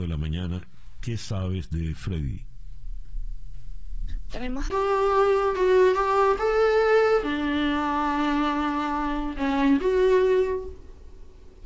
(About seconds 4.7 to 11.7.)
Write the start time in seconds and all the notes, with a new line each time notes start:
4.70 G4
5.55 F#4
5.94 G4
6.38 A4
7.23 D4
9.37 C#4
9.80 F#4